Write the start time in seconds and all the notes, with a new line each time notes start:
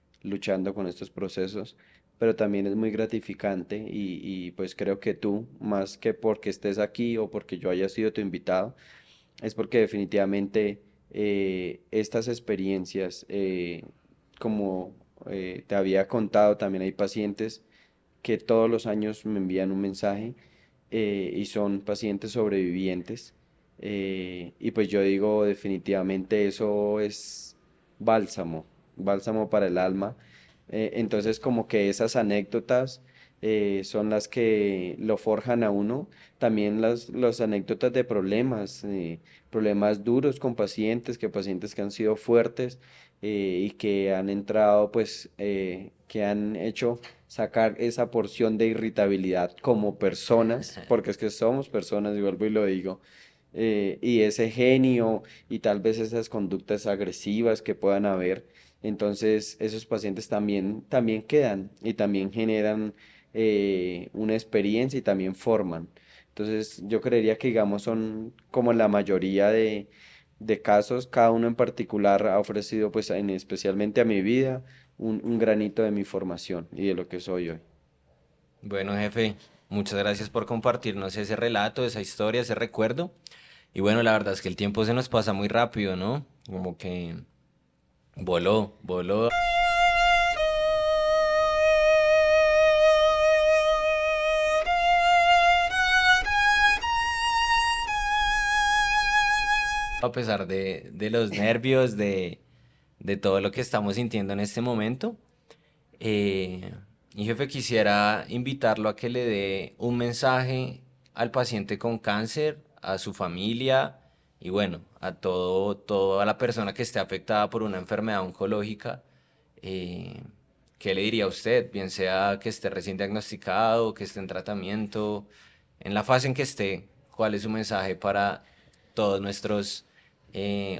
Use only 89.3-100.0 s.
89.30 F5
90.36 D#5
94.65 F5
95.69 F#5
96.25 G#5
96.81 A#5
97.87 G#5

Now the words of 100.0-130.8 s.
a pesar de, los nervios, de, todo lo que estamos sintiendo en este momento. Eh, y jefe, quisiera invitarlo a que le dé un mensaje al paciente con cáncer, a su familia y bueno, a todo, toda la persona que esté afectada por una enfermedad oncológica. Eh, ¿Qué le diría a usted? Bien sea que esté recién diagnosticado, que esté en tratamiento, en la fase en que esté, ¿cuál es su mensaje para todos nuestros eh,